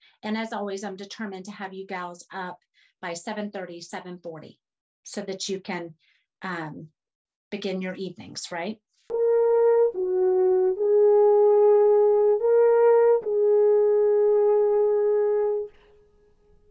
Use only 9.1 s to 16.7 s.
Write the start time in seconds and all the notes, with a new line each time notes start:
9.10 A#4
9.94 F#4
10.76 G#4
12.40 A#4
13.22 G#4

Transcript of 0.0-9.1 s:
And as always, I'm determined to have you gals up by 7:30, 7:40, so that you can um, begin your evenings, right?